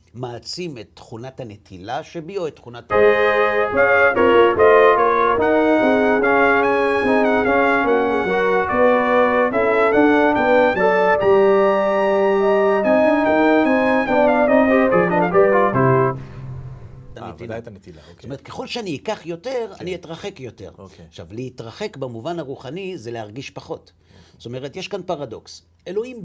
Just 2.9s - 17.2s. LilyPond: <<
  \new Staff \with { instrumentName = "trumpet" } { \time 4/4 \tempo 4 = 145 dis''2 f''4 cis''4 | dis''4 cis''4 fis''2 | f''4 gis''4. fis''8 f''4 | fis''2 d''2 |
e''4 fis''4 g''4 a''4 | ais''1 | gis''4 g''4 gis''4 g''8 f''8 | dis''4 d''8 dis''16 f''16 d''4 c''4 | }
  \new Staff \with { instrumentName = "horn" } { \time 4/4 c''2 cis''4 f'4 | c''4 ais'2 gis'4~ | gis'1 | fis'8 gis'8 ais'4 b'2 |
a'2 b'4 d''4~ | d''2. dis''4~ | dis''4 ais'4 c''4 d''4~ | d''8 c''4 b'16 a'16 b'4 g'4 | }
  \new Staff \with { instrumentName = "trombone" } { \time 4/4 gis'2. ais'4 | f'2 dis'2 | cis'2 dis'4 cis'4~ | cis'4 fis'2. |
e'4 d'2 a'4 | g'1 | dis'2. d'4 | dis'8 g'8 gis'8 d'8 g'8 f'8 e'4 | }
  \new Staff \with { instrumentName = "tuba" } { \time 4/4 gis2 cis'4 c'8 ais8 | a4 ais4 dis'4 c'4 | cis'2 c'4 cis'4 | ais4 fis4 b2 |
cis'4 d'4 b4 fis4 | g1 | c'8 d'8 dis'4 c'4 b4 | c'4 f4 g4 c4 | }
>>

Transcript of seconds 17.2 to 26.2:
הנטילה? אה, ודאי את הנטילה, אוקיי. זאת אומרת, ככל שאני אקח יותר, כן. אני אתרחק יותר. אוקיי. עכשיו, להתרחק במובן הרוחני זה להרגיש פחות. אוקיי. זאת אומרת, יש כאן פרדוקס. אלוהים